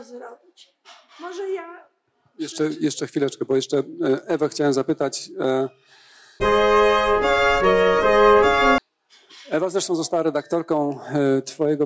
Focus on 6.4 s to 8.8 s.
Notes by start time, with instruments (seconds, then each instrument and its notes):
6.40 tuba G#3, trombone G#4, flute C5, violin D#5
7.20 tuba C#4, flute C#5, violin F5
7.60 tuba F#3, trombone A#4, violin D#5
8.01 tuba G#3, trombone G#4, flute C5
8.41 tuba C#4, flute C#5, violin F5
8.61 tuba C4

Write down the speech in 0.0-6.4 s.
zrobić. Może ja. Jeszcze, jeszcze chwileczkę, bo jeszcze e, Ewę chciałem zapytać. E,